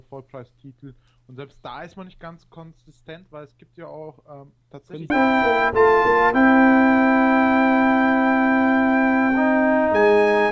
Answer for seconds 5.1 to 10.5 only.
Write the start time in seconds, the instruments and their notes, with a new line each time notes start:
5.10 tuba C4, trombone E4, horn C5, trumpet G5
5.43 tuba A#3
5.73 tuba A3, trombone F4, trumpet A5
6.04 tuba A#3
6.33 tuba C4, trombone E4, trumpet G5
9.36 trombone D#4
9.91 tuba G#3, trumpet G#5